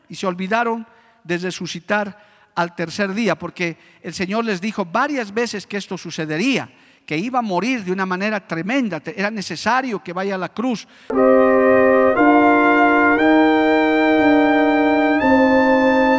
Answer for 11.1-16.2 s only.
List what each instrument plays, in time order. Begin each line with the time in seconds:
11.10 tuba C4, trombone G4, horn C5, trumpet D#5
12.14 tuba D4, trombone F4, horn A#4, trumpet F5
13.16 tuba D#4, trombone D#4, trumpet G5
14.18 tuba D4
15.19 tuba C4, horn C5, trumpet A5